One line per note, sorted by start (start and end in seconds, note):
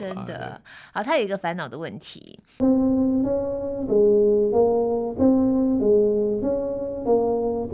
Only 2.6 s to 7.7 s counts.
2.60 3.23 C4
3.23 3.87 C#4
3.88 4.52 G#3
4.52 5.16 A#3
5.19 5.80 C4
5.80 6.42 G#3
6.42 7.05 C#4
7.05 7.69 A#3